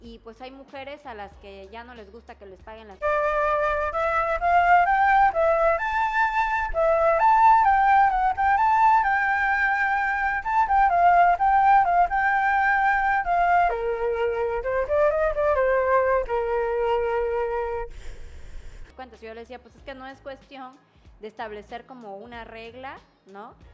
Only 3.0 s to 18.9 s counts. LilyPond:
\new Staff \with { instrumentName = "flute" } { \time 4/4 \tempo 4 = 129 d''2 e''4 f''4 | g''4 e''4 a''2 | e''4 a''4 g''4 fis''8 g''8 | a''4 g''2. |
a''8 g''8 f''4 g''4 f''8 g''8~ | g''2 f''4 ais'4~ | ais'4 c''8 d''8 dis''8 d''8 c''4~ | c''8 ais'2.~ ais'8 | }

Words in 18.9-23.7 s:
cuentas. Yo les decía, pues es que no es cuestión de establecer como una regla, ¿no?